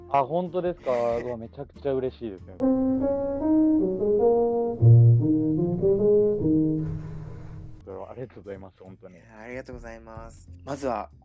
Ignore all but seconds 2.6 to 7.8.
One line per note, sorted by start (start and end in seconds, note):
2.60 3.00 C4
3.00 3.40 C#4
3.40 3.79 D#4
3.79 3.99 F#3
3.99 4.19 G#3
4.19 4.79 A#3
4.80 5.19 A#2
5.19 5.57 D#3
5.57 5.77 F3
5.80 5.98 G3
5.98 6.38 G#3
6.40 6.80 D#3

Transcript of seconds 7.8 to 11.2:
それは。ありがとうございます本当に。ありがとうございます。まずは